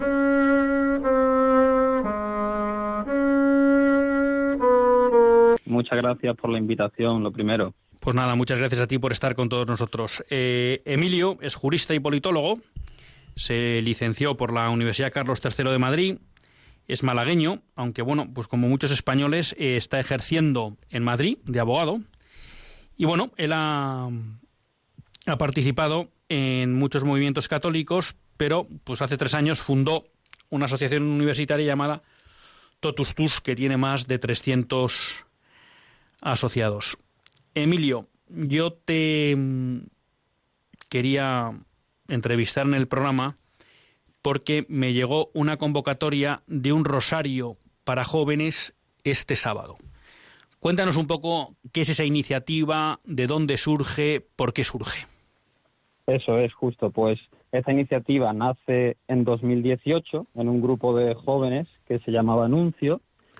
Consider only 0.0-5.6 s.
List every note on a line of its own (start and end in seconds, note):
0.00 0.99 C#4
1.03 2.03 C4
2.03 3.05 G#3
3.05 4.57 C#4
4.59 5.10 B3
5.10 5.57 A#3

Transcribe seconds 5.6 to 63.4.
Muchas gracias por la invitación, lo primero. Pues nada, muchas gracias a ti por estar con todos nosotros. Eh, Emilio es jurista y politólogo, se licenció por la Universidad Carlos III de Madrid, es malagueño, aunque bueno, pues como muchos españoles eh, está ejerciendo en Madrid de abogado. Y bueno, él ha, participado en muchos movimientos católicos, pero pues hace tres años fundó una asociación universitaria llamada Totus Tus, que tiene más de 300 asociados. Emilio, yo te mm, quería entrevistar en el programa porque me llegó una convocatoria de un rosario para jóvenes este sábado. Cuéntanos un poco qué es esa iniciativa, de dónde surge, por qué surge. Eso es justo, pues esta iniciativa nace en 2018 en un grupo de jóvenes que se llamaba Anuncio,